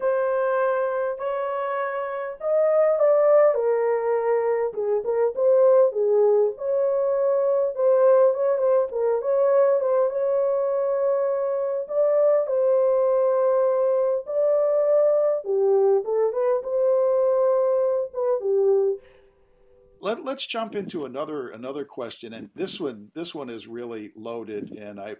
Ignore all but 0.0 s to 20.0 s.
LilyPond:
\new Staff \with { instrumentName = "horn" } { \time 4/4 \tempo 4 = 101 c''2 cis''2 | dis''4 d''4 ais'2 | gis'8 ais'8 c''4 gis'4 cis''4~ | cis''4 c''4 cis''8 c''8 ais'8 cis''8~ |
cis''8 c''8 cis''2. | d''4 c''2. | d''2 g'4 a'8 b'8 | c''2~ c''8 b'8 g'4 | }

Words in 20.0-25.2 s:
let, us jump into another another question, and this one this one is really loaded, and I,